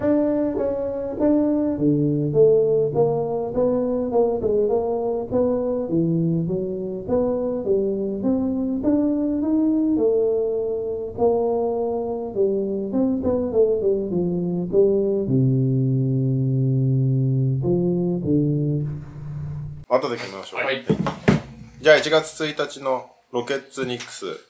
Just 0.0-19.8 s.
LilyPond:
\new Staff \with { instrumentName = "tuba" } { \time 4/4 \tempo 4 = 102 d'4 cis'4 d'4 d4 | a4 ais4 b4 ais8 gis8 | ais4 b4 e4 fis4 | b4 g4 c'4 d'4 |
dis'4 a2 ais4~ | ais4 g4 c'8 b8 a8 g8 | f4 g4 c2~ | c2 f4 d4 | }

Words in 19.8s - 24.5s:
だ。後で決めましょう。はい。じゃあ、1月1日のロケッツニックス、